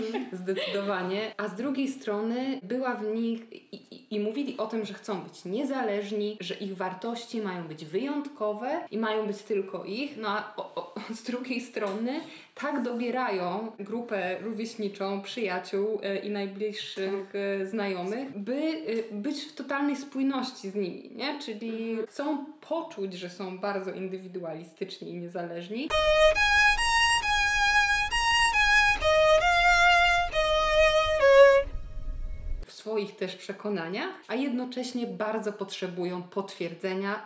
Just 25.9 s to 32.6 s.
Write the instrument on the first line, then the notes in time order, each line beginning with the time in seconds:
violin
25.90 D#5
26.35 G#5
26.77 A#5
27.22 G#5
28.10 A#5
28.52 G#5
29.01 D#5
29.40 F5
30.32 D#5
31.19 C#5